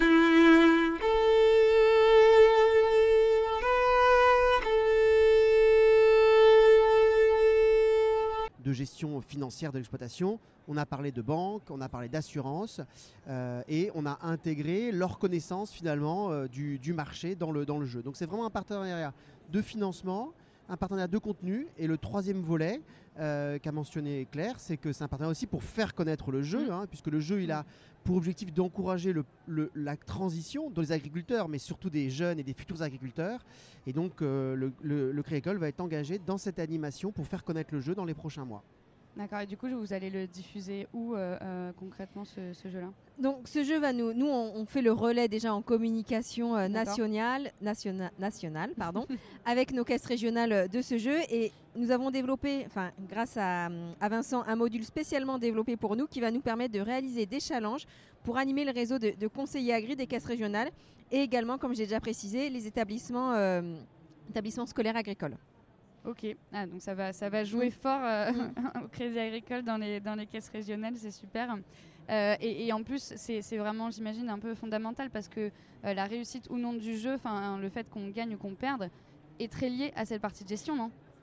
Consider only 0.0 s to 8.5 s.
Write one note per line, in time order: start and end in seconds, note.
0.00 0.99 E4
1.01 3.61 A4
3.61 4.61 B4
4.64 8.48 A4